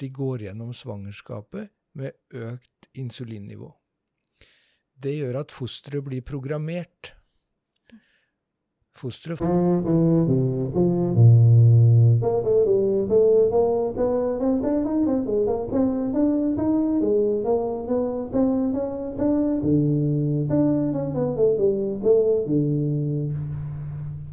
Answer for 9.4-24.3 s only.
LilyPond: \new Staff \with { instrumentName = "tuba" } { \time 4/4 \tempo 4 = 138 f4 e4 c4 f4 | ais,2~ ais,8 ais8 a8 g8~ | g8 a4 ais4 b4 c'8 | d'8 dis'8 c'8 gis8 ais8 c'4 d'8~ |
d'8 dis'4 gis4 ais4 b8~ | b8 c'4 cis'4 d'4 d8~ | d4. d'4 cis'8 b8 a8 | g4 a4 d2 | }